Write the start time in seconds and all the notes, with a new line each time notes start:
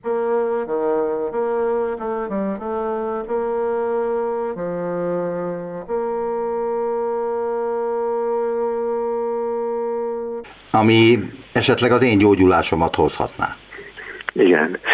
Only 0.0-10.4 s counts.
0.04 A#3
0.66 D#3
1.31 A#3
1.98 A3
2.29 G3
2.58 A3
3.27 A#3
4.55 F3
5.87 A#3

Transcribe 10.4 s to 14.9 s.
ami esetleg az én gyógyulásomat hozhatná? Igen,